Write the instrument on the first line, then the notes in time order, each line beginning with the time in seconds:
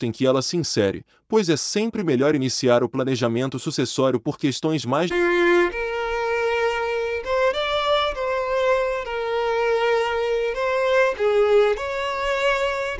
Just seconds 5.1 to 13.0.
violin
5.10 F4
5.71 A#4
7.24 C5
7.53 D5
8.14 C5
9.04 A#4
10.54 C5
11.17 G#4
11.76 C#5